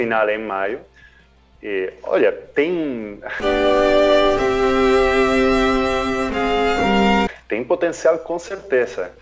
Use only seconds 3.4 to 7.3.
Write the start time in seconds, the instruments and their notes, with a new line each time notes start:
3.40 double bass B3, viola D4, violin G4 D5
4.37 viola C4, double bass C4, violin E5
6.30 double bass G#3, violin G#4 F5
6.81 double bass G3, violin A#4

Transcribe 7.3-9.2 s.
tem potencial com certeza.